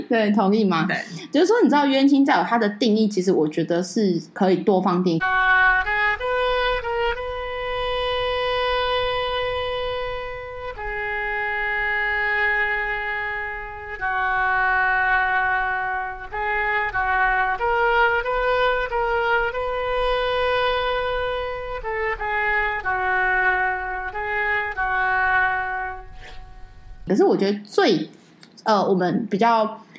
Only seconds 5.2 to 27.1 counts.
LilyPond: \new Staff \with { instrumentName = "oboe" } { \time 4/4 \tempo 4 = 92 fis'4 gis'8 b'4 ais'8 b'4~ | b'1~ | b'8 gis'2.~ gis'8~ | gis'4. fis'2~ fis'8~ |
fis'4 gis'4 fis'4 ais'4 | b'4 ais'4 b'2~ | b'4. a'8 gis'4 fis'4~ | fis'4 gis'4 fis'2 | }